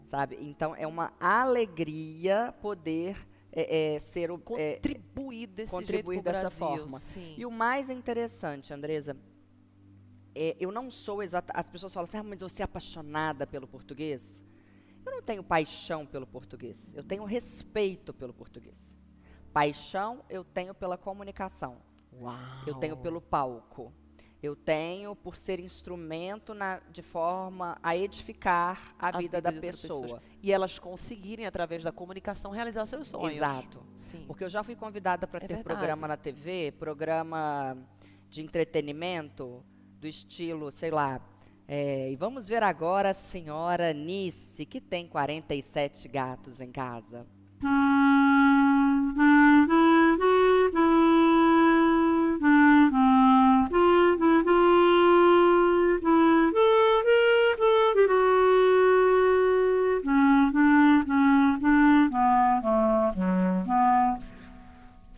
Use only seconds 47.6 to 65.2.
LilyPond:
\new Staff \with { instrumentName = "clarinet" } { \time 4/4 \tempo 4 = 116 cis'2. d'4 | e'4 fis'4 e'2~ | e'4~ e'16 d'4 c'4. f'16~ | f'8. e'8 f'2~ f'8.~ |
f'16 e'4 a'4 ais'4 a'8. | g'16 fis'2.~ fis'8. | cis'4 d'4 cis'4 d'4 | b4 a4 fis4 b4 | }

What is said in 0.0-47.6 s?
Sabe? Então é uma alegria poder é, é, ser o. é, Contribuir desse contribuir dessa Brasil. forma. Sim. E o mais interessante, Andresa, é, eu não sou exata. As pessoas falam assim, ah, mas você é apaixonada pelo português? Eu não tenho paixão pelo português. Eu tenho respeito pelo português. Paixão eu tenho pela comunicação. Uau. Eu tenho pelo palco. Eu tenho por ser instrumento na- de forma a edificar a, vida, da de outras pessoa. E elas conseguirem, através da comunicação, realizar seus sonhos. Exato. Sim. Porque eu já fui convidada para É ter verdade. programa na TV, programa de entretenimento, do estilo, sei lá. é, e vamos ver agora a senhora Nice, que tem 47 gatos em casa.